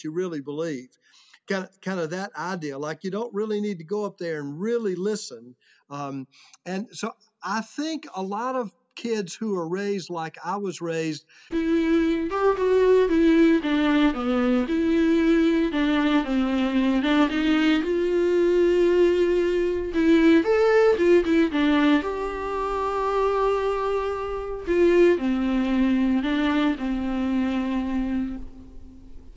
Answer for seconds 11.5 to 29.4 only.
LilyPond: \new Staff \with { instrumentName = "viola" } { \time 4/4 \tempo 4 = 114 e'4. g'8 fis'4 e'4 | d'4 b4 e'2 | d'4 c'4. d'8 dis'4 | f'1 |
e'4 a'4 f'8 e'8 d'4 | g'1~ | g'4 f'4 c'2 | d'4 c'2. | }